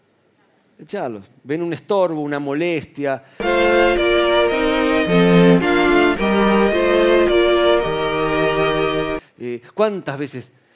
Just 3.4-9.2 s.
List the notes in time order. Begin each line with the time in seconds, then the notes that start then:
3.40 A3 F4 C5 F5
3.96 A#3 A#4 D5
4.48 C4 D#4 D#5
5.06 F3 C4 A4
5.60 A#3 D4 F4 F5
5.89 A3
6.17 G3 G4 A#4 D#5
6.71 A3 F4 C5
7.28 A#3 A#4 D5
7.80 D#3 G4 D#5